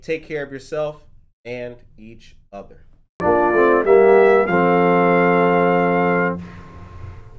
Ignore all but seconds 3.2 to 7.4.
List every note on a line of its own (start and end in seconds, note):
3.20 3.53 A#3
3.20 3.53 D4
3.20 3.84 F4
3.20 3.83 D5
3.53 3.84 A3
3.53 3.85 C4
3.84 4.47 G3
3.84 4.48 A#3
3.84 4.47 G4
3.84 4.46 E5
4.46 6.37 F3
4.46 6.38 C4
4.46 6.39 A4
4.46 6.36 F5